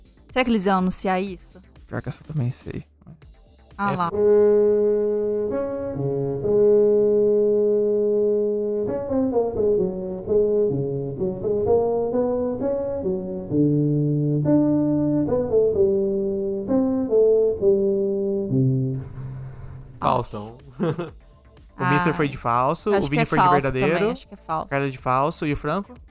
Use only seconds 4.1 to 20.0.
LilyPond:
\new Staff \with { instrumentName = "tuba" } { \time 4/4 \tempo 4 = 129 gis2. cis'4 | cis4 gis2.~ | gis2~ gis16 cis'8 c'8 ais8 gis16~ | gis16 fis4 gis4 cis4 fis8 gis16~ |
gis16 ais4 b4 cis'4 fis8.~ | fis16 d2 d'4.~ d'16 | b8 a8 g2 c'4 | a4 g2 c4 | }